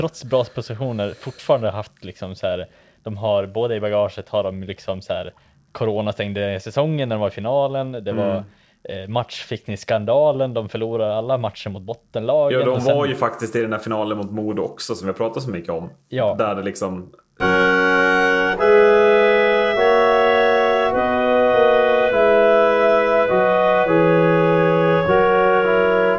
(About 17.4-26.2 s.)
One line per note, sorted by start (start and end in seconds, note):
17.40 18.58 F#3
17.40 18.56 C#4
17.40 18.57 A#4
17.40 18.56 F#5
18.58 19.75 G#3
18.58 19.76 G#4
18.58 19.76 B4
18.58 20.94 E5
19.75 20.93 A#3
19.75 22.11 F#4
19.75 20.91 C#5
20.91 21.53 B3
20.91 25.03 B4
20.91 22.12 D#5
21.53 22.11 A#3
22.11 23.28 G#3
22.11 23.29 E4
22.11 23.27 E5
23.27 23.85 F#3
23.27 23.87 F#4
23.27 23.85 D#5
23.85 25.03 E3
23.85 25.05 G#4
23.85 26.18 C#5
25.06 26.18 F#3
25.06 25.64 F#4
25.06 26.18 A#4
25.64 26.18 E4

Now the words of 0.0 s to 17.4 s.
trots bra prestationer fortfarande haft liksom så här. De har både i bagaget har de liksom så här Corona stängde säsongen när de var i finalen. Det var mm. eh, matchfickningsskandalen. De förlorade alla matcher mot bottenlagen. Ja, de sen... var ju faktiskt i den här finalen mot Modo också som vi har pratat så mycket om. Ja. Där det liksom